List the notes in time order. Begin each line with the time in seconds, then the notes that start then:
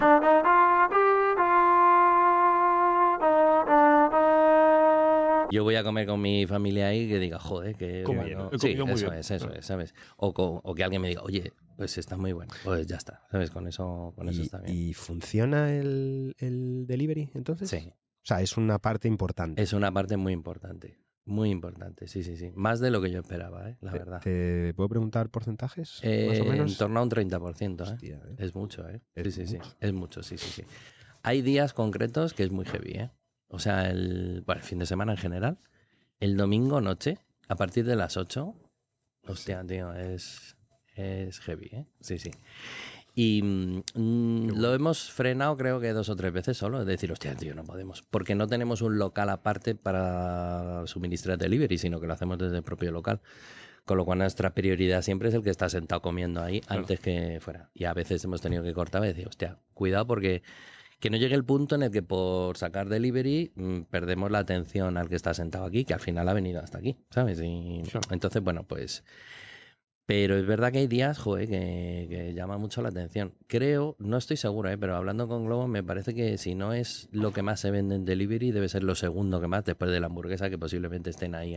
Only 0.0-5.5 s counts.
0.00 D4
0.21 D#4
0.44 F4
0.91 G4
1.37 F4
3.20 D#4
3.66 D4
4.11 D#4